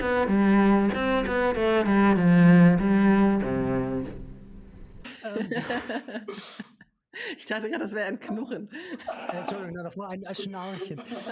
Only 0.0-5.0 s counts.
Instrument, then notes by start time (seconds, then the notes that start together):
cello
0.00 B3
0.27 G3
0.94 C4
1.26 B3
1.55 A3
1.85 G3
2.16 F3
2.79 G3
3.42 C3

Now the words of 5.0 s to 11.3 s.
ähm. Ich dachte gerade, das wäre ein Knurren. Äh, Entschuldigung, das war ein, ein Schnarchen.